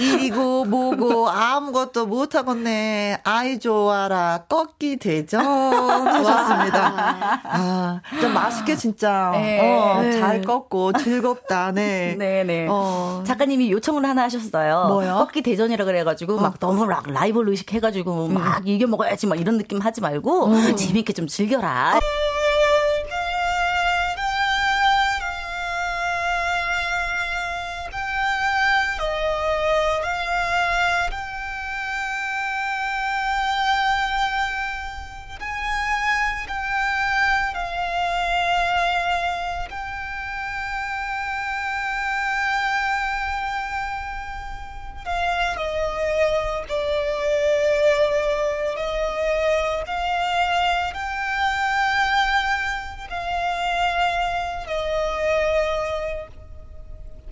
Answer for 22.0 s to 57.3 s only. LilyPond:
\new Staff \with { instrumentName = "violin" } { \time 4/4 \tempo 4 = 56 d''4 f''4 g''4 f''4~ | f''4. g''4 dis''4 f''8~ | f''8 g''2.~ g''8~ | g''8 gis''4 g''4 f''4.~ |
f''8 g''2.~ g''8~ | g''4. f''8 dis''4 d''4~ | d''4 dis''4 f''4 g''4~ | g''4 f''4. dis''4. | }